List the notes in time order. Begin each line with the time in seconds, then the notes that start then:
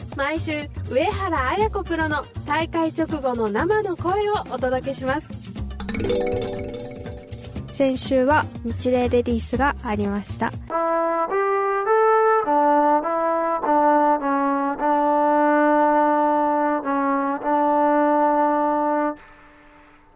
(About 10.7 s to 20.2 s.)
10.70 E4
11.30 G4
11.85 A4
12.45 D4
13.02 E4
13.65 D4
14.20 C#4
14.79 D4
16.82 C#4
17.41 D4